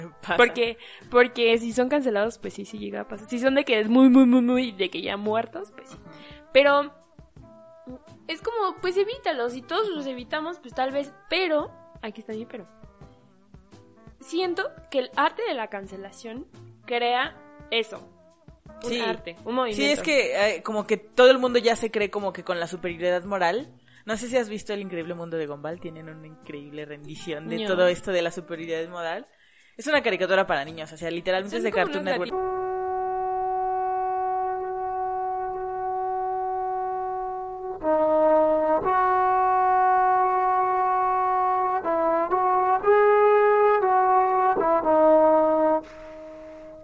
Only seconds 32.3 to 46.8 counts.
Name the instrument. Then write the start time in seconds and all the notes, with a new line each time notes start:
trombone
32.30 F#4
37.82 D#4
38.84 F#4
41.83 E4
42.30 F#4
42.83 G#4
43.81 F#4
44.59 E4
44.82 D#4